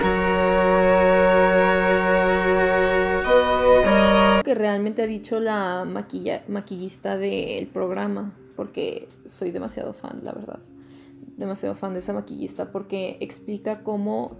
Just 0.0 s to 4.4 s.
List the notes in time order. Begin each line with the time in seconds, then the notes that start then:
0.00 F#3 F#4 A#4 C#5
3.24 B3 B4 D#5
3.84 G3 A#4 C#5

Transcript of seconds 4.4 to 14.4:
que realmente ha dicho la maquillista del programa, porque soy demasiado fan, la verdad. Demasiado fan de esa maquillista porque explica cómo